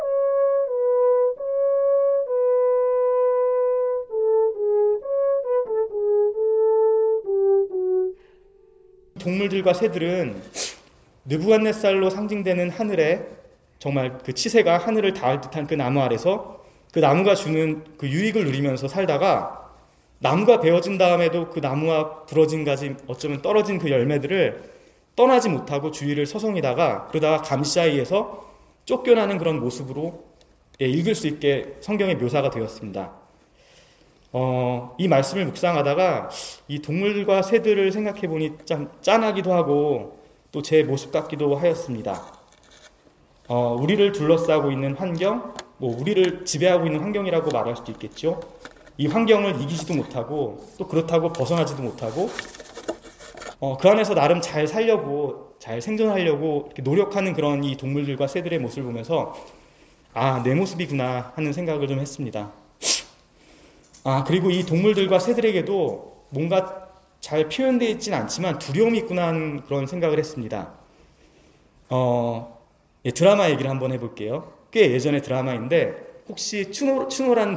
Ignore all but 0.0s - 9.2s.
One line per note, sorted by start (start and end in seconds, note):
0.00 0.67 C#5
0.67 1.35 B4
1.36 2.26 C#5
2.26 4.06 B4
4.09 4.54 A4
4.54 4.99 G#4
5.01 5.43 C#5
5.43 5.66 B4
5.66 5.89 A4
5.90 6.33 G#4
6.33 7.23 A4
7.24 7.69 G4
7.70 8.15 F#4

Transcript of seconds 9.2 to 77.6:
동물들과 새들은 느부갓네살로 상징되는 하늘에 정말 그 치새가 하늘을 닿을 듯한 그 나무 아래서 그 나무가 주는 그 유익을 누리면서 살다가 나무가 베어진 다음에도 그 나무와 부러진 가지 어쩌면 떨어진 그 열매들을 떠나지 못하고 주위를 서성이다가 그러다가 감시자에서 쫓겨나는 그런 모습으로 예, 읽을 수 있게 성경의 묘사가 되었습니다. 어, 이 말씀을 묵상하다가 이 동물과 새들을 생각해 보니 참 짠하기도 하고 또제 모습 같기도 하였습니다. 어, 우리를 둘러싸고 있는 환경, 뭐 우리를 지배하고 있는 환경이라고 말할 수도 있겠죠. 이 환경을 이기지도 못하고 또 그렇다고 벗어나지도 못하고 어, 그 안에서 나름 잘 살려고 잘 생존하려고 노력하는 그런 이 동물들과 새들의 모습을 보면서 아내 모습이구나 하는 생각을 좀 했습니다. 아 그리고 이 동물들과 새들에게도 뭔가 잘 표현되어 있지는 않지만 두려움이 있구나 하는 그런 생각을 했습니다. 어, 예, 드라마 얘기를 한번 해볼게요. 꽤 예전의 드라마인데 혹시 추노, 추노라는